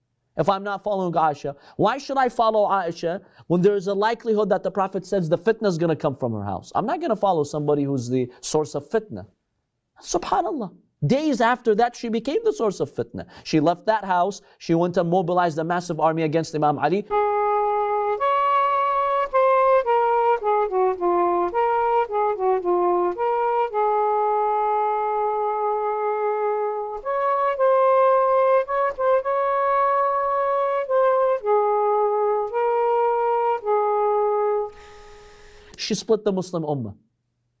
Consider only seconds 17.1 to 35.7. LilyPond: \new Staff \with { instrumentName = "saxophone" } { \time 4/4 \tempo 4 = 109 gis'2 cis''2 | c''4 ais'4 gis'8 fis'8 f'4 | ais'4 gis'8 fis'8 f'4 ais'4 | gis'1~ |
gis'2 cis''4 c''4~ | c''4 cis''8 c''8 cis''2~ | cis''4 c''4 gis'2 | ais'2 gis'2 | }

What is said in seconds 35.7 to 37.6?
She split the Muslim ummah.